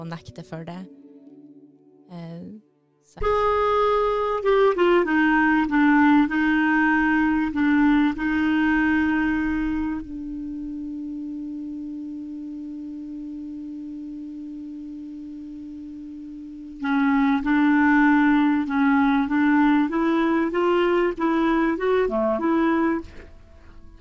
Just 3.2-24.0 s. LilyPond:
\new Staff \with { instrumentName = "clarinet" } { \time 4/4 \tempo 4 = 97 gis'2 g'8 f'8 dis'4 | d'4 dis'2 d'4 | dis'2. d'4~ | d'1~ |
d'1~ | d'2 cis'4 d'4~ | d'4 cis'4 d'4 e'4 | f'4 e'4 fis'8 a8 e'4 | }